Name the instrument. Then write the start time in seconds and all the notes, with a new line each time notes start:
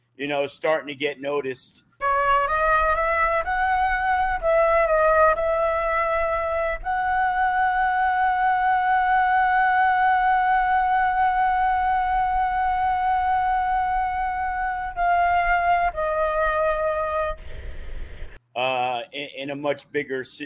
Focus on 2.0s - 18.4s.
flute
2.00 C#5
2.47 D#5
2.95 E5
3.44 F#5
4.41 E5
4.86 D#5
5.35 E5
6.82 F#5
14.95 F5
15.93 D#5